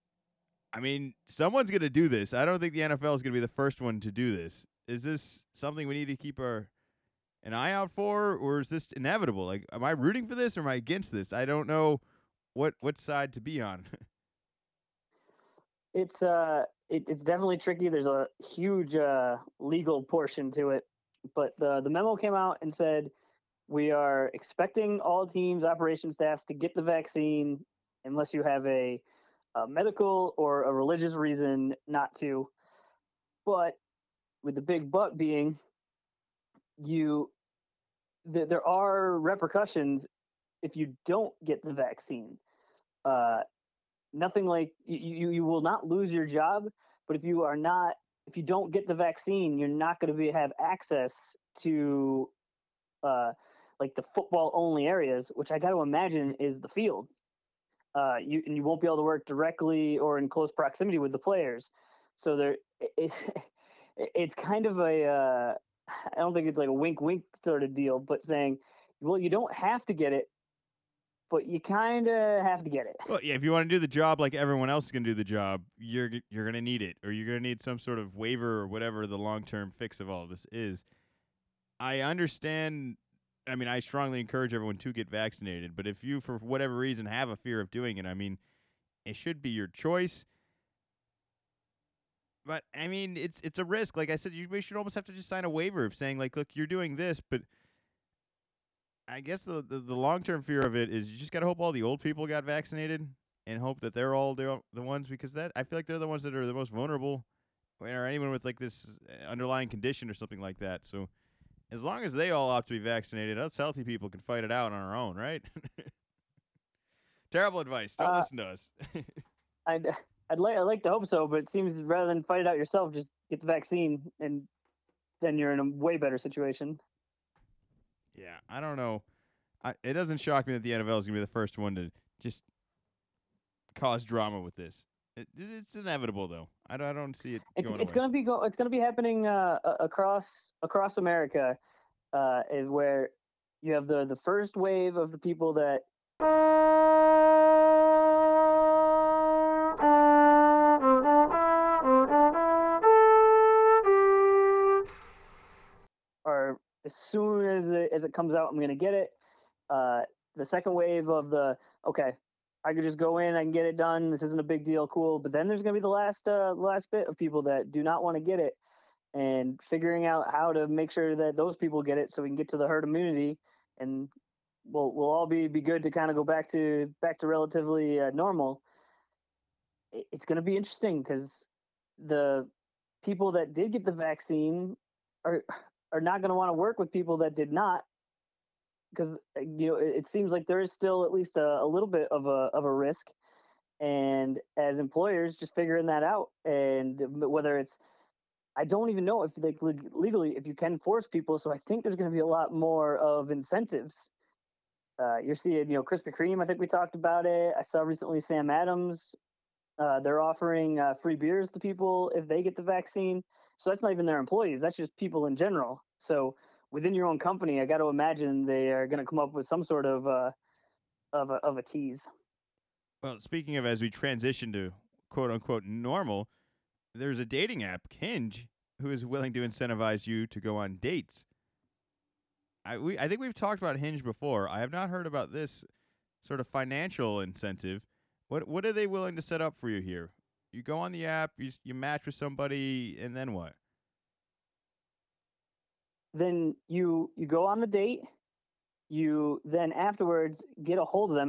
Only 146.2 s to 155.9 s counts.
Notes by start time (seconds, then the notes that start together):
146.20 D#4
149.81 D4
150.80 C4
151.02 D4
151.31 E4
151.82 C4
152.08 D4
152.32 E4
152.82 A4
153.83 G4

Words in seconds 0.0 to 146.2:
I mean, someone's going to do this. I don't think the NFL is going to be the first one to do this. Is this something we need to keep our an eye out for, or is this inevitable? Like, am I rooting for this or am I against this? I don't know what what side to be on. It's uh, it, it's definitely tricky. There's a huge uh legal portion to it, but the the memo came out and said we are expecting all teams, operation staffs to get the vaccine unless you have a, a medical or a religious reason not to. But with the big but being, you th- there are repercussions if you don't get the vaccine. Uh, nothing like you, you you will not lose your job, but if you are not if you don't get the vaccine, you're not going to be have access to uh, like the football only areas, which I got to imagine is the field. Uh, you and you won't be able to work directly or in close proximity with the players. So there, it's it's kind of a uh, I don't think it's like a wink wink sort of deal, but saying, well, you don't have to get it, but you kind of have to get it. well, yeah, if you want to do the job like everyone else is going to do the job, you're you're going to need it, or you're going to need some sort of waiver or whatever the long term fix of all of this is. I understand I mean, I strongly encourage everyone to get vaccinated. But if you, for whatever reason, have a fear of doing it, I mean, it should be your choice. But I mean, it's it's a risk. Like I said, you should almost have to just sign a waiver of saying, like, look, you're doing this, but I guess the the, the long term fear of it is you just got to hope all the old people got vaccinated and hope that they're all the the ones because that I feel like they're the ones that are the most vulnerable, or anyone with like this uh, underlying condition or something like that. So as long as they all opt to be vaccinated, us healthy people can fight it out on our own, right? Terrible advice. Don't Uh, listen to us. I'd I'd like I like to hope so, but it seems rather than fight it out yourself, just get the vaccine, and then you're in a way better situation. yeah, I don't know. I, it doesn't shock me that the NFL is going to be the first one to just cause drama with this. It, it's inevitable, though. I don't, I don't see it. It's going it's away. gonna be go, it's gonna be happening uh, across across America, uh, where you have the the first wave of the people that